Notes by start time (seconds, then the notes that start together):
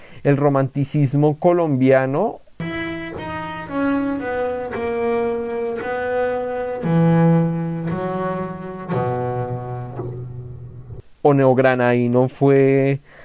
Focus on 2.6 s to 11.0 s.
2.60 E4
3.17 D#4
3.68 C#4
4.20 B3
4.73 A#3
5.81 B3
6.83 E3
7.90 F#3
8.92 B2